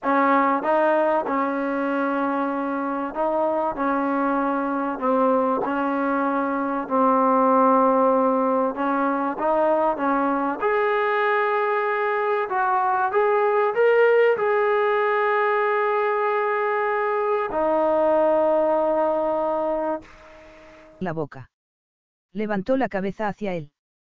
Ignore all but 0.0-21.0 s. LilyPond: \new Staff \with { instrumentName = "trombone" } { \time 4/4 \tempo 4 = 96 cis'4 dis'4 cis'2~ | cis'4 dis'4 cis'2 | c'4 cis'2 c'4~ | c'2 cis'4 dis'4 |
cis'4 gis'2. | fis'4 gis'4 ais'4 gis'4~ | gis'1 | dis'1 | }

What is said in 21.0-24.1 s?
la boca. Levantó la cabeza hacia él.